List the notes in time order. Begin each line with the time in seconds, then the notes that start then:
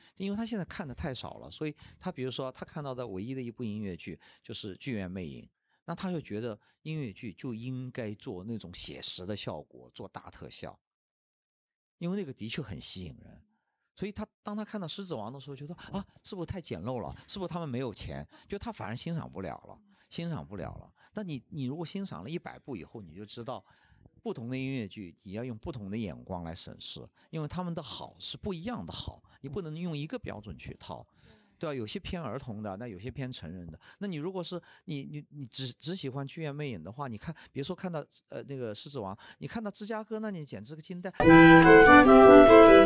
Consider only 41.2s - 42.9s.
41.20 E3 E4 B4
41.27 G5
41.63 A3 C5 F#5
41.85 B3 D4 D5
42.04 C4 G4 E5
42.25 B3 D4
42.46 A3 E4 C5
42.66 G3 B4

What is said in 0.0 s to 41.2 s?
因为他现在看的太少了，所以他比如说他看到的唯一的一部音乐剧就是《剧院魅影》。那他就觉得音乐剧就应该做那种写实的效果，做大特效，因为那个的确很吸引人。所以他当他看到《狮子王》的时候，觉得啊，是不是太简陋了？是不是他们没有钱？就他反而欣赏不了了，欣赏不了了。那你你如果欣赏了一百部以后，你就知道不同的音乐剧，你要用不同的眼光来审视，因为他们的好是不一样的好，你不能用一个标准去套。对吧？有些偏儿童的，那有些偏成人的。那你如果是你你你只只喜欢剧院魅影的话，你看，别说看到呃那个狮子王，你看到芝加哥，那你简直个惊呆。